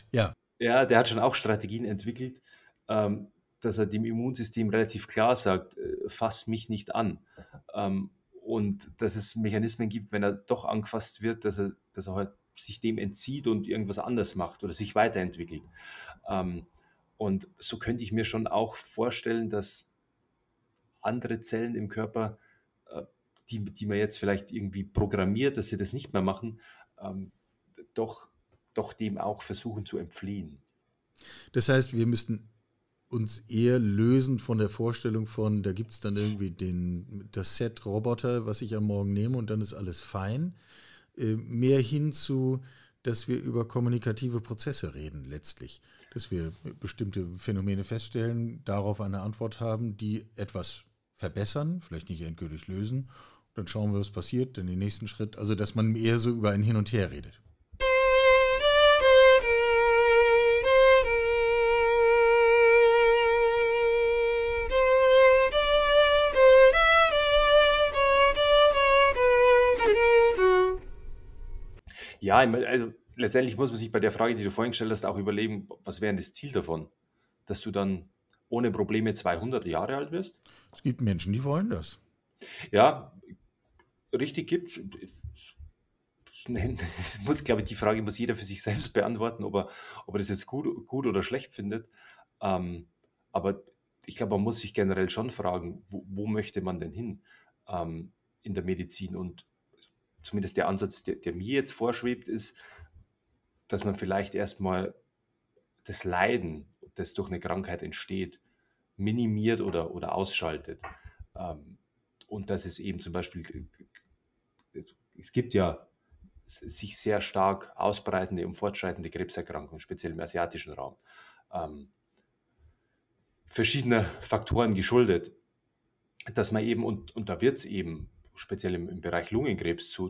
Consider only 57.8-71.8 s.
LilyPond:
\new Staff \with { instrumentName = "violin" } { \time 4/4 \tempo 4 = 148 c''2 d''4 c''4 | ais'2. c''4 | ais'1~ | ais'1~ |
ais'4 c''2 d''4~ | d''4 c''4 e''4 d''4~ | d''4 cis''4 d''4 cis''4 | b'4. ais'16 gis'16 ais'4 fis'4 | }